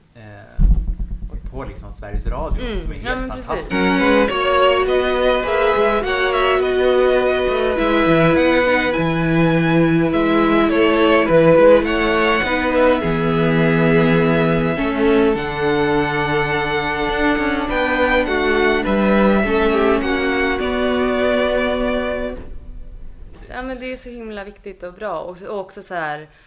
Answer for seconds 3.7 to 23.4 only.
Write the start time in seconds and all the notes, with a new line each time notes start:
3.70 F#3 C#4 A#4 F#5
3.98 G#3 B4
4.27 A#3 F#4 C#5
4.86 B3 B4 D#5
5.43 A#3 G#4 E5
5.76 G#3
6.01 A#3 F#4 C#5 F#5
6.32 E5
6.58 B3 B4 D#5
7.48 A3
7.76 G#3 E4 E5
8.06 E3
8.35 B3 F#5
8.66 D#4
8.91 E4 G#5
8.98 E3
10.12 G#3 E5
10.69 A3 A4 C#5
11.25 E3 B4
11.58 G#3
11.82 A3 C#5 F#5
12.43 B3 D#4 B4
12.74 E5
13.00 E3 B3 G#4
14.75 A3 C#4 A4
15.35 D3 D4 F#5
17.08 D4
17.37 C#4
17.68 B3 B4 G5
18.25 A3 F#4 F#5
18.83 G3 B4 E5
19.43 A3 C#4 A4
19.72 G4
20.00 A#3 F#4 F#5
20.59 B3 D5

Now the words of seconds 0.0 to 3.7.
Eh, på liksom Sveriges Radio Mm. som är helt Ja men fantastiskt.